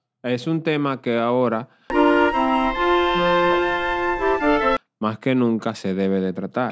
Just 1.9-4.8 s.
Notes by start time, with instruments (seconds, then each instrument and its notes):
1.90 bassoon D4, clarinet F4, oboe A#4, flute A#5
2.32 clarinet C4, bassoon E4, oboe C5
2.73 clarinet F4, bassoon F4, flute A5
3.14 bassoon F3
3.56 bassoon F4
4.18 bassoon E4, clarinet G4
4.39 bassoon D4, clarinet A4, oboe F5
4.59 bassoon C4, oboe E5